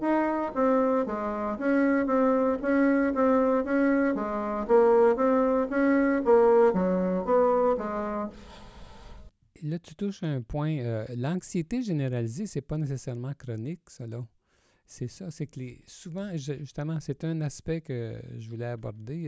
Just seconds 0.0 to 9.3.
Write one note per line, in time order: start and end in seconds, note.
0.00 0.52 D#4
0.54 1.06 C4
1.06 1.58 G#3
1.58 2.06 C#4
2.06 2.58 C4
2.61 3.13 C#4
3.14 3.64 C4
3.64 4.14 C#4
4.14 4.66 G#3
4.67 5.16 A#3
5.16 5.67 C4
5.70 6.21 C#4
6.24 6.73 A#3
6.73 7.24 F#3
7.24 7.76 B3
7.77 8.29 G#3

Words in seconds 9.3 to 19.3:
là, tu touches à un point. euh, l'anxiété généralisée, c'est pas nécessairement chronique, là. C'est ça, c'est que les, souvent, je- justement, c'est un aspect que je voulais aborder